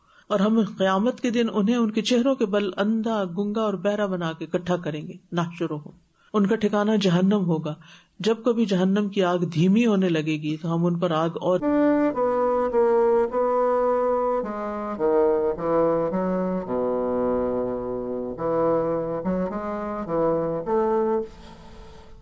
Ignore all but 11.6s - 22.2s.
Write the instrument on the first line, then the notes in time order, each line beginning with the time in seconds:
bassoon
11.60 D4
12.14 B3
12.71 A#3
13.30 B3
14.43 G#3
14.97 D#3
15.57 E3
16.10 F#3
16.65 B2
18.37 E3
19.23 F#3
19.49 G#3
20.06 E3
20.65 A3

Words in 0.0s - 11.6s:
اور ہم قیامت کے دن انہیں ان کے چہروں کے بل اندھا، گنگا اور بہرا بنا کے اکٹھا کریں گے۔ نہ شروع ہو ان کا ٹھکانا جہنم ہوگا۔ جب کبھی جہنم کی آگ دھیمی ہونے لگے گی تو ہم ان پر آگ اور